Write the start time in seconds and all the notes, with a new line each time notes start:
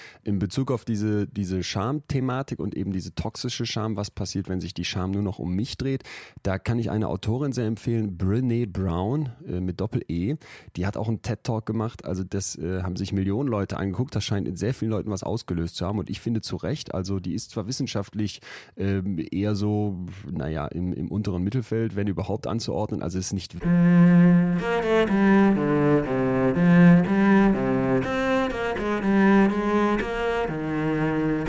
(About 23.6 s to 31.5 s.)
23.63 F3
24.59 A#3
24.83 A3
25.08 G3
25.55 D3
26.05 C3
26.55 F3
27.06 G3
27.53 C3
28.04 C4
28.50 A#3
28.78 G#3
29.02 G3
29.50 G#3
30.01 A#3
30.48 D#3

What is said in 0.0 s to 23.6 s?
in Bezug auf diese, diese Scham-Thematik und eben diese toxische Scham, was passiert, wenn sich die Scham nur noch um mich dreht, da kann ich eine Autorin sehr empfehlen, Brene Brown äh, mit Doppel-E. Die hat auch einen TED-Talk gemacht, also das äh, haben sich Millionen Leute angeguckt, das scheint in sehr vielen Leuten was ausgelöst zu haben. Und ich finde zu Recht, also die ist zwar wissenschaftlich ähm, eher so, naja, im, im unteren Mittelfeld, wenn überhaupt anzuordnen, also es ist nicht